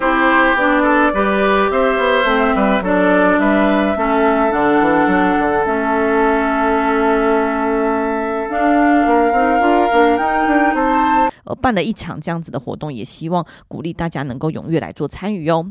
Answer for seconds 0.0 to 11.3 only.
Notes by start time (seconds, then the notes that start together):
0.00 C4 E4 G4 C5
0.54 B3 D4 D5
0.83 A4
1.13 G3 G4 B4
1.70 C4 C5 E5
1.98 B3
2.24 A3 C4
2.55 G3 B4
2.80 F#3 D4 A4 D5
3.38 G3 B4 E5
3.96 A3 C#4 A4
4.50 D3 D4 F#5
4.80 E3
5.06 F#3
5.38 D3
5.65 A3 C#4 E5
8.48 D4 F5
9.05 A#3 A#4
9.32 C4 D#4
9.60 D4 F4
9.92 A#3 D4
10.17 D#4 G5
10.46 D4
10.74 C4 C5 A5